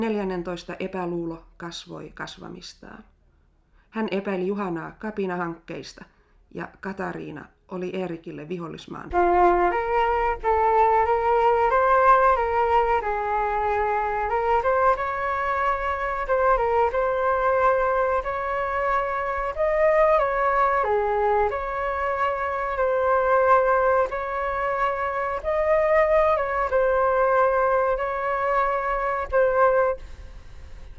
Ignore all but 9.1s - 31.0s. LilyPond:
\new Staff \with { instrumentName = "flute" } { \time 4/4 \tempo 4 = 92 f'4 ais'4 a'4 ais'4 | c''4 ais'4 gis'2 | ais'8 c''8 cis''2 c''8 ais'8 | c''2 cis''2 |
dis''4 cis''4 gis'4 cis''4~ | cis''4 c''2 cis''4~ | cis''4 dis''4. cis''8 c''4~ | c''4 cis''2 c''4 | }